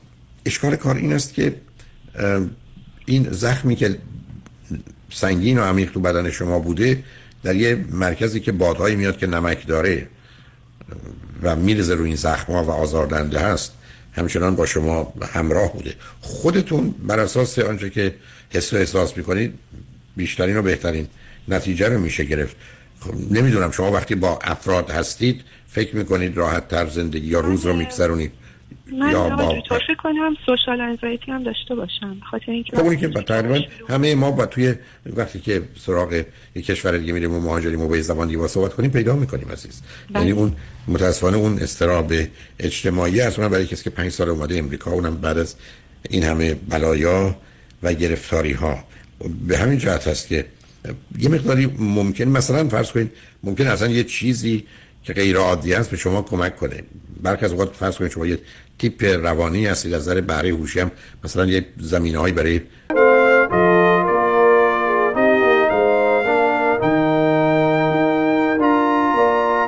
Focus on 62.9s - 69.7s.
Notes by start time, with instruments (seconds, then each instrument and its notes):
62.90 tuba A3, trombone C4, horn C5, trumpet F5
63.48 tuba F3, trombone F4, horn A4, trumpet D#5
64.01 horn A#4, trumpet D5
64.09 tuba A#3
64.85 horn G#4
65.13 tuba C4, trombone D#4, horn G4, trumpet D#5
65.41 tuba A#3
65.69 tuba G#3, horn C5, trumpet F5
66.23 tuba A#3, trombone D4, horn A#4
66.79 tuba D#3, trombone D#4, trumpet G5
67.90 tuba D#4
68.58 tuba D4, trombone F4, trumpet A#5
69.13 tuba A#3, horn D5